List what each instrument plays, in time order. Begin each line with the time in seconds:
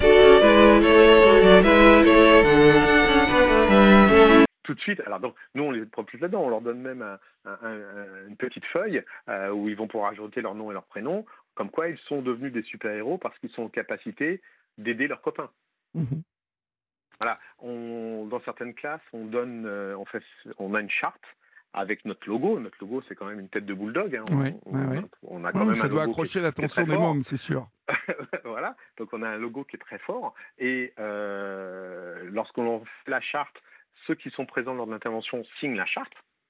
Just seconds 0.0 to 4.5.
0.00 cello D4, viola F#4, violin A4 D5
0.21 cello C#4
0.41 cello G#3, viola E4, violin B4
0.82 cello A3, violin A4 C#5
1.23 cello G#3, viola F#4
1.42 cello F#3, violin D5
1.62 cello G#3, viola E4, violin B4 E5
2.03 cello A3, violin A4 C#5
2.43 cello D3, viola D4, violin F#5
2.84 cello D4
3.06 cello C#4
3.28 cello B3, violin B4
3.48 cello A3
3.68 cello G3, violin E5
4.07 cello A3, viola C#4, violin A4
4.28 violin E4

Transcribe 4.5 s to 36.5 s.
tout de suite. Alors donc, nous, on les propulse là-dedans. On leur donne même une petite feuille euh, où ils vont pouvoir ajouter leur nom et leur prénom, comme quoi ils sont devenus des super-héros parce qu'ils sont en capacité d'aider leurs copains. Mhm. Voilà. On, dans certaines classes, on donne, euh, on, fait, on a une charte avec notre logo. Notre logo, c'est quand même une tête de bulldog. Hein. On, a quand même ça doit accrocher l'attention des mômes, c'est sûr. voilà. Donc on a un logo qui est très fort. Et euh, lorsqu'on fait la charte, ceux qui sont présents lors de l'intervention signent la charte,